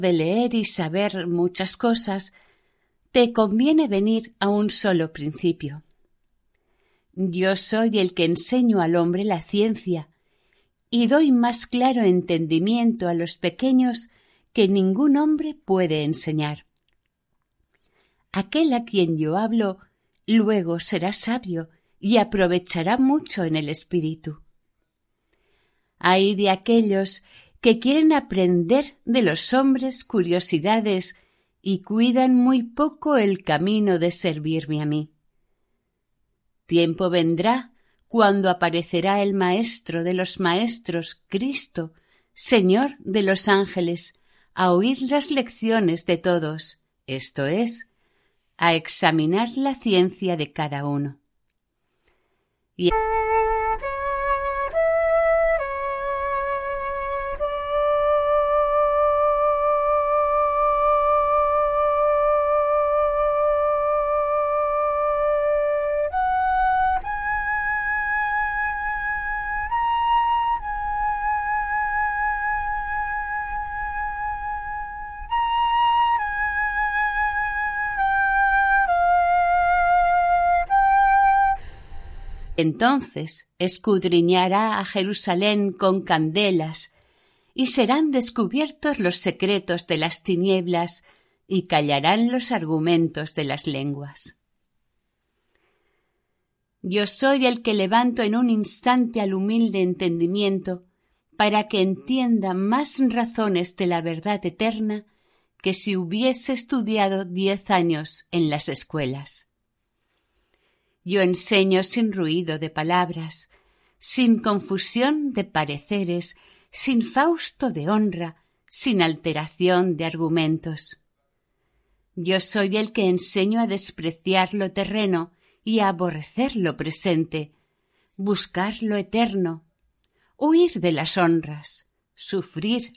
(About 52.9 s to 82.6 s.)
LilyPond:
\new Staff \with { instrumentName = "flute" } { \time 4/4 \tempo 4 = 67 a'4 cis''4 e''4 cis''4~ | cis''4 d''2.~ | d''1~ | d''2~ d''8. fis''4 gis''16~ |
gis''2~ gis''8. ais''4 gis''16~ | gis''1~ | gis''4 ais''4 gis''2 | g''4 f''2 g''4 | }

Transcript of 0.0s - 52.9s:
de leer y saber muchas cosas, te conviene venir a un solo principio. Yo soy el que enseño al hombre la ciencia y doy más claro entendimiento a los pequeños que ningún hombre puede enseñar. Aquel a quien yo hablo luego será sabio y aprovechará mucho en el espíritu. Hay de aquellos que quieren aprender de los hombres curiosidades y cuidan muy poco el camino de servirme a mí. Tiempo vendrá cuando aparecerá el Maestro de los Maestros, Cristo, Señor de los ángeles, a oír las lecciones de todos, esto es, a examinar la ciencia de cada uno. Y